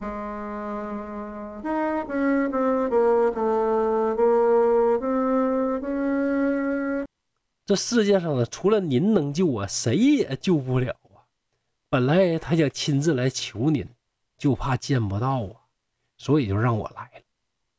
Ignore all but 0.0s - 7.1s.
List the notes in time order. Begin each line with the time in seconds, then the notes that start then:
0.00 G#3
1.62 D#4
2.08 C#4
2.52 C4
2.89 A#3
3.34 A3
4.16 A#3
4.99 C4
5.81 C#4